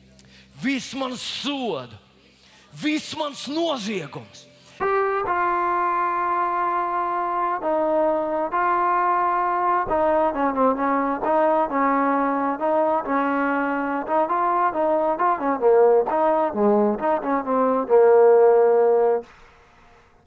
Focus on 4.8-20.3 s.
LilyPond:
\new Staff \with { instrumentName = "trombone" } { \time 4/4 \tempo 4 = 133 g'4 f'2.~ | f'2~ f'16 dis'4.~ dis'16~ | dis'16 f'2. dis'8.~ | dis'16 cis'8 c'8 cis'4 dis'4 cis'8.~ |
cis'4~ cis'16 dis'4 cis'4.~ cis'16~ | cis'8 dis'8 f'4 dis'4 f'8 cis'8 | ais4 dis'4 gis4 dis'8 cis'8 | c'4 ais2. | }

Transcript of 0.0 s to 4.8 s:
visu manu sodu, viss mans noziegums,